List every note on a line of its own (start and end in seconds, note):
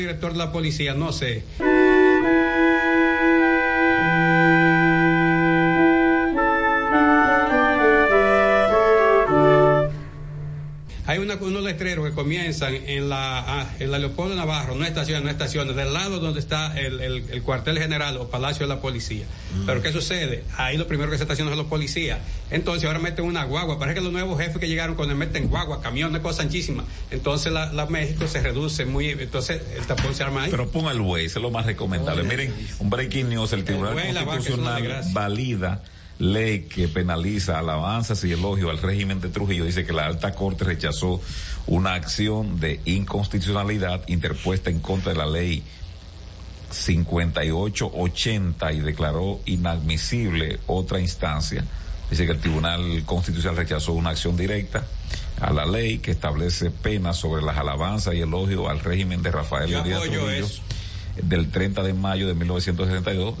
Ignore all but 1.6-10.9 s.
1.60 2.20 D#4
1.60 2.20 F#4
1.60 6.31 B4
1.60 2.22 A5
2.21 3.98 E4
2.21 6.91 E4
2.21 3.39 G#5
3.39 6.34 G5
3.98 5.74 E3
5.75 6.31 E4
6.31 6.90 C#4
6.31 7.50 A4
6.31 6.91 A5
6.91 8.08 D4
6.91 7.20 D4
6.91 7.47 F#5
7.24 7.50 C#4
7.47 7.79 B3
7.47 8.68 D5
7.47 7.77 G5
7.77 8.08 A3
7.77 8.06 F#5
8.08 8.67 G3
8.08 8.69 B4
8.08 9.27 E5
8.69 9.28 A3
8.69 8.98 A4
8.69 9.26 C#5
8.98 9.26 G4
9.26 9.86 D3
9.26 9.84 F#4
9.26 9.85 A4
9.26 9.89 D5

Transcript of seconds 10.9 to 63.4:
hay una, unos letreros que comienzan en la, ah, en la Leopoldo Navarro, no estaciones, no estaciones, del lado donde está el, el- el cuartel general o palacio de la policía. Pero ¿qué sucede? Ahí lo primero que se estaciona son los policías. Entonces ahora meten una guagua, parece que los nuevos jefes que llegaron cuando meten guagua, camiones, cosas anchísimas. Entonces la, la México se reduce muy, entonces el tapón se arma ahí. Pero ponga el Waze, es lo más recomendable. Miren, un breaking news, el Tribunal Constitucional valida ley que penaliza alabanzas y elogio al régimen de Trujillo. Dice que la alta corte rechazó una acción de inconstitucionalidad interpuesta en contra de la ley 5880 y declaró inadmisible otra instancia. Dice que el Tribunal Constitucional rechazó una acción directa a la ley que establece penas sobre las alabanzas y elogios al régimen de Rafael Yo Trujillo eso. Del 30 de mayo de 1962.